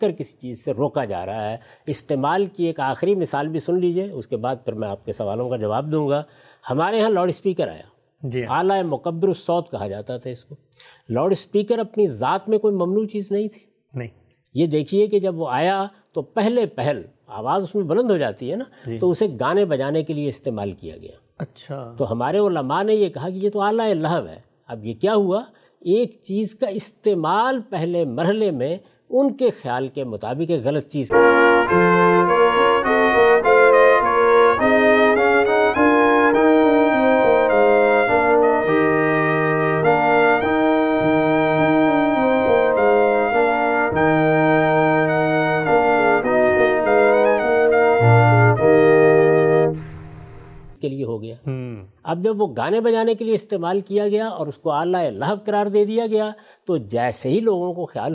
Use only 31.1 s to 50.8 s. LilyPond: <<
  \new Staff \with { instrumentName = "trumpet" } { \time 4/4 \tempo 4 = 103 ais'4 c''4 cis''4 dis''4 | f''8 dis''8 cis''4 dis''4 f''8 fis''8 | gis''4 g''2 f''4~ | f''8 dis''2~ dis''8 f''4 |
g''1 | f''2 g''2 | fis''4 f''4 dis''4 f''8 fis''16 gis''16 | fis''8 f''4. dis''2 | }
  \new Staff \with { instrumentName = "horn" } { \time 4/4 f'4 a'4 ais'4 a'8 ais'8 | c''4 ais'4 gis'2 | ais'2 c''2 | ais'1~ |
ais'2. c''4~ | c''4 ais'2.~ | ais'4. gis'8 fis'4 b'4 | ais'4. gis'8 g'2 | }
  \new Staff \with { instrumentName = "trombone" } { \time 4/4 cis'4 f'2 fis'4 | f'2 dis'4 cis'8 dis'8 | f'4 dis'2. | d'4 g'2 d'4 |
dis'1~ | dis'4 d'4 dis'2~ | dis'4 d'4 dis'2~ | dis'4 d'4 ais2 | }
  \new Staff \with { instrumentName = "tuba" } { \time 4/4 ais4 f4 ais8 cis'8 c'8 ais8 | a4 ais4 c'4 cis'4 | d'4 dis'8 d'8 c'8 ais8 gis4 | ais4 dis2 ais4 |
dis'4 dis4 dis'8 d'8 c'8 ais8 | gis4 ais4 dis2~ | dis4 ais4 b8 ais8 gis4 | ais4 ais,4 dis2 | }
>>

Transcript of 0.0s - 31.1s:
کر کسی چیز سے روکا جا رہا ہے؟ استعمال کی ایک آخری مثال بھی سن لیجیے اس کے بعد پھر میں آپ کے سوالوں کا جواب دوں گا۔ ہمارے ہاں لاؤڈ اسپیکر آیا۔ جی۔ اعلیٰ مقبر الصوت کہا جاتا تھا اس کو۔ لاؤڈ اسپیکر اپنی ذات میں کوئی ممنوع چیز نہیں تھی؟ نہیں۔ یہ دیکھیے کہ جب وہ آیا تو پہلے پہل آواز اس میں بلند ہو جاتی ہے نا تو اسے گانے بجانے کے لیے استعمال کیا گیا۔ اچھا۔ تو ہمارے علماء نے یہ کہا کہ یہ تو اعلیٰ لہو ہے۔ اب یہ کیا ہوا؟ ایک چیز کا استعمال پہلے مرحلے میں ان کے خیال کے مطابق ایک غلط چیز